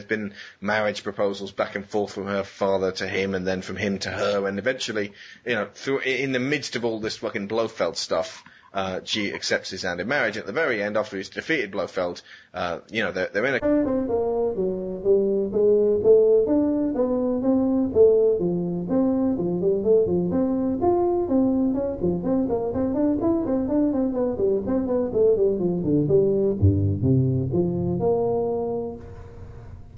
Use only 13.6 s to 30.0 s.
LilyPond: \new Staff \with { instrumentName = "tuba" } { \time 4/4 \tempo 4 = 125 d'8 c'8 ais4 fis4 g4 | gis4 a4 d'4 b4 | c'4 a4 f4 c'4 | f8 g8 a8 f8 c'4 f'4 |
c'4 cis'8 f8 c'8 ais8 c'8 d'8 | e'8 c'8 d'8 c'8 b8 g8 c'8 b8 | a8 g8 f8 d8 g4 g,4 | c4 f4 ais2 | }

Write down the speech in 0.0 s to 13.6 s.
been marriage proposals back and forth from her father to him, and then from him to her, and eventually, you know, through in the midst of all this fucking Blofeld stuff. Uh, she accepts his hand in marriage. At the very end, after he's defeated Blofeld, uh, you know, they're, they're in a